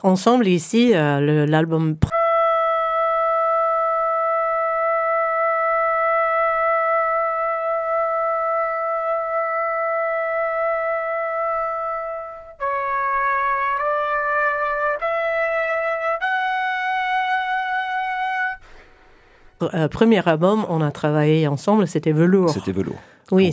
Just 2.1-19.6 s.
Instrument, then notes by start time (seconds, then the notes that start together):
trumpet
2.10 E5
12.59 C#5
13.78 D5
15.01 E5
16.20 F#5